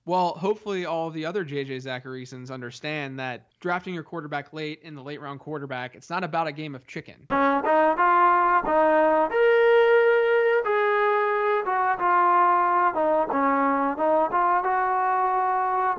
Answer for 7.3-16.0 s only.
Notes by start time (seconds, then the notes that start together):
7.30 C#4
7.65 D#4
7.97 F4
8.65 D#4
9.30 A#4
10.64 G#4
11.65 F#4
11.98 F4
12.94 D#4
13.31 C#4
13.97 D#4
14.31 F4
14.63 F#4